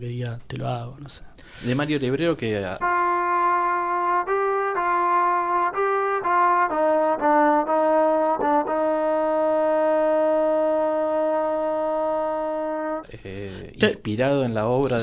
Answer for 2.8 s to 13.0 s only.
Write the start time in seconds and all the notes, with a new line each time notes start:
2.80 F4
4.26 G4
4.75 F4
5.73 G4
6.23 F4
6.70 D#4
7.19 D4
7.66 D#4
8.41 D4
8.67 D#4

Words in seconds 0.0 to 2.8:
diga, te lo hago, no sé. De Mario Lebrero, que